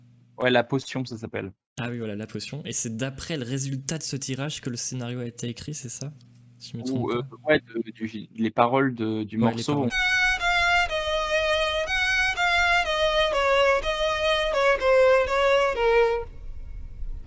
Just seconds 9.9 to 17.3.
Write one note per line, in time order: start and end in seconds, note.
9.90 10.39 F#5
10.39 10.88 F5
10.89 11.86 D#5
11.86 12.35 F#5
12.36 12.84 F5
12.84 13.33 D#5
13.33 13.82 C#5
13.82 14.53 D#5
14.53 14.77 C#5
14.80 15.27 C5
15.27 15.74 C#5
15.74 16.23 A#4